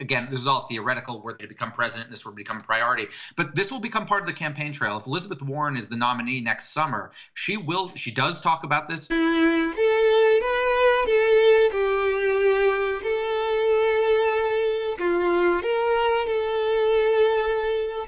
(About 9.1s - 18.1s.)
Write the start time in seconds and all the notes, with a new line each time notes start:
9.10 E4
9.76 A4
10.41 B4
11.05 A4
11.71 G4
13.02 A4
14.98 F4
15.62 A#4
16.27 A4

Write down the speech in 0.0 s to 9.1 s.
Again, this is all theoretical. Where they become president, this will become a priority. But this will become part of the campaign trail. If Elizabeth Warren is the nominee next summer, she will. She does talk about this.